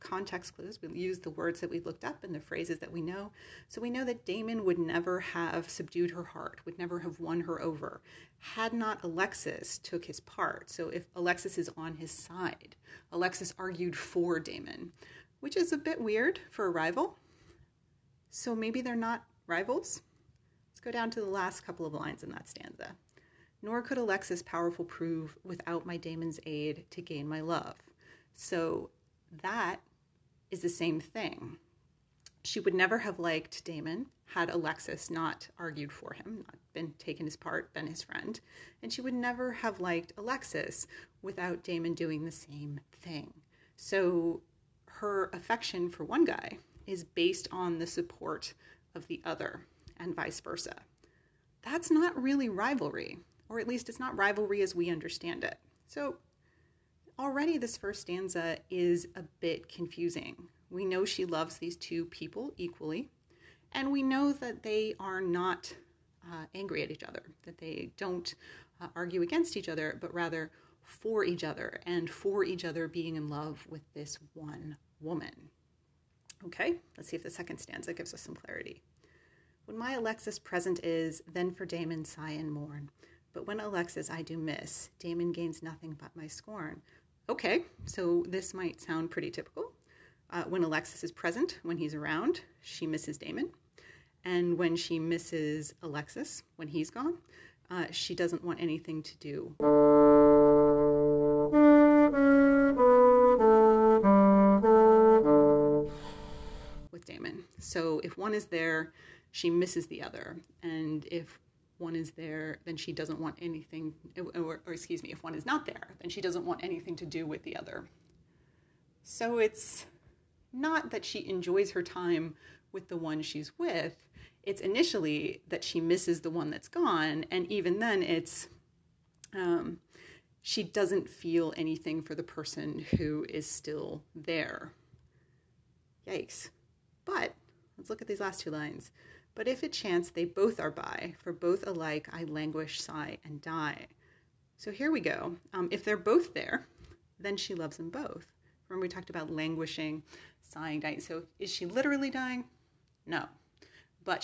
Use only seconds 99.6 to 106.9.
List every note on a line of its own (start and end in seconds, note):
99.60 101.48 D3
101.51 102.11 D4
102.11 102.73 C#4
102.76 103.37 B3
103.37 104.00 A3
104.02 104.61 G3
104.61 105.21 A3
105.21 105.84 D3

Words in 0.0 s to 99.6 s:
context clues. We'll use the words that we looked up and the phrases that we know. So we know that Damon would never have subdued her heart, would never have won her over, had not Alexis took his part. So if Alexis is on his side, Alexis argued for Damon, which is a bit weird for a rival. So maybe they're not rivals. Let's go down to the last couple of lines in that stanza nor could Alexis powerful prove without my Damon's aid to gain my love. So that is the same thing. She would never have liked Damon had Alexis not argued for him, not been taken his part, been his friend. And she would never have liked Alexis without Damon doing the same thing. So her affection for one guy is based on the support of the other, and vice versa. That's not really rivalry or at least it's not rivalry as we understand it. So, already this first stanza is a bit confusing. We know she loves these two people equally, and we know that they are not uh, angry at each other, that they don't uh, argue against each other, but rather for each other, and for each other being in love with this one woman. Okay, let's see if the second stanza gives us some clarity. When my Alexis present is, then for Damon sigh and mourn. But when Alexis I do miss, Damon gains nothing but my scorn. Okay, so this might sound pretty typical. Uh, when Alexis is present, when he's around, she misses Damon. And when she misses Alexis, when he's gone, uh, she doesn't want anything to do